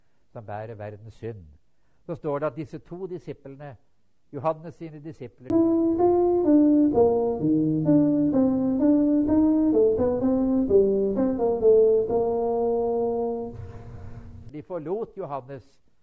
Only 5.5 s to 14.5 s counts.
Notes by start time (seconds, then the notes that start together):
5.50 E4
5.98 F4
6.44 D4
6.93 A#3
7.39 D#3
7.85 D4
8.32 C4
8.79 D4
9.27 D#4
9.72 A3
9.97 B3
10.20 C4
10.68 G3
11.15 C4
11.38 A#3
11.60 A3
12.09 A#3